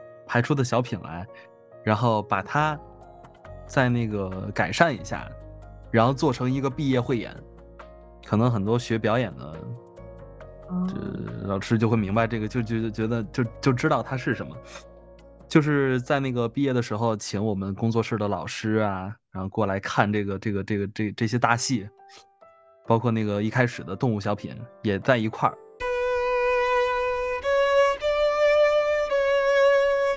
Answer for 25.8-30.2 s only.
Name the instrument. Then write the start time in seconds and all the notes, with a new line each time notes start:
violin
25.80 B4
27.42 C#5
28.00 D5
29.09 C#5